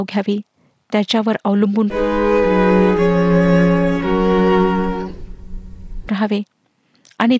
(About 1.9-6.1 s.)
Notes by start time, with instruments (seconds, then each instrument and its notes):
1.90 cello G#3, viola D#4, violin G#4 B4
2.44 cello F#3
2.94 cello F3, viola C#4, violin C#5
4.02 cello F#3, violin F#4 A#4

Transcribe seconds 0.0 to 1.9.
घ्यावी त्याच्यावर अवलंबून